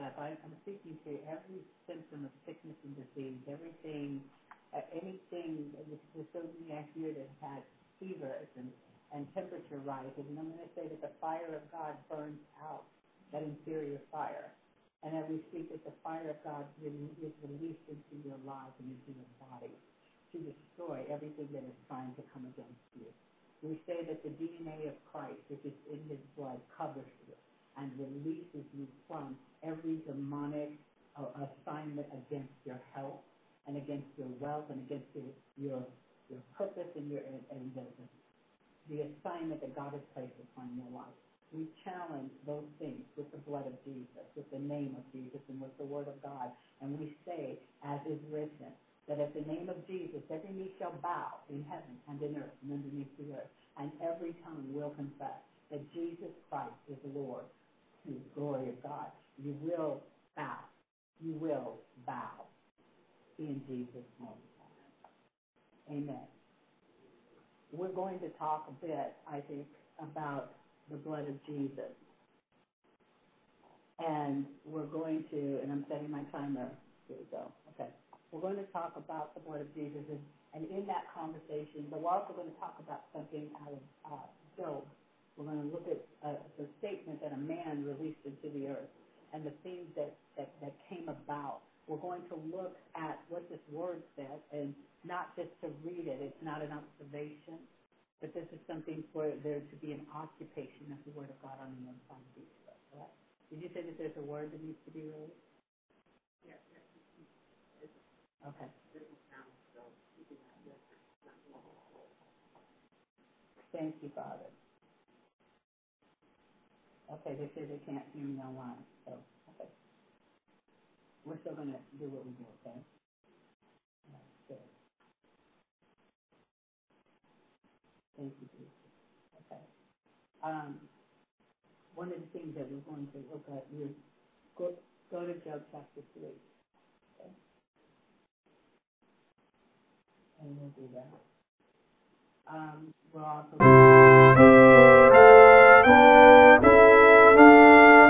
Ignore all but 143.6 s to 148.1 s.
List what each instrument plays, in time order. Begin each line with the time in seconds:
143.60 tuba C3, trombone E4, horn G4, trumpet C5
144.35 tuba C4, trombone G4, horn C5, trumpet E5
144.73 tuba B3
145.10 tuba A3, trombone A4, trumpet F5
145.83 tuba B3, trombone D4, horn B4, trumpet G5
146.61 tuba C#4, trombone E4, horn A4, trumpet E5
147.35 trombone D4, tuba D4, trumpet F5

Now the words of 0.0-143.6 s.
up. I, I'm speaking to every symptom of sickness and disease, everything, uh, anything, there's so many here that had fevers and, and temperature rises. And I'm going to say that the fire of God burns out that inferior fire. And then we speak that the fire of God is released into your lives and into your body to destroy everything that is trying to come against you. We say that the DNA of Christ, which is in his blood, covers you and releases you from every demonic uh, assignment against your health and against your wealth and against your your, your purpose and your and the, the assignment that God has placed upon your life. We challenge those things with the blood of Jesus, with the name of Jesus, and with the word of God. And we say, as is written, that at the name of Jesus, every knee shall bow in heaven and in earth and underneath the earth, and every tongue will confess that Jesus Christ is Lord to the glory of God. You will bow. You will bow in Jesus' name. Amen. We're going to talk a bit, I think, about the blood of Jesus. And we're going to, and I'm setting my timer. Here we go. Okay. We're going to talk about the blood of Jesus, and, and in that conversation, but we're also going to talk about something out of uh, Job. We're going to look at uh, the statement that a man released into the earth and the things that, that, that came about. We're going to look at what this word says, and not just to read it. It's not an observation, but this is something for there to be an occupation of the word of God on the inside of each of us. Right? Did you say that there's a word that needs to be? Yes. Yes. Okay. Thank you, Father. Okay, they say they can't hear me online, so, okay. We're still gonna do what we do, okay? Thank you, Jesus. Okay. Um, one of the things that we're going to look at is go, go to Job chapter 3. Okay. And we'll do that. Um, we're also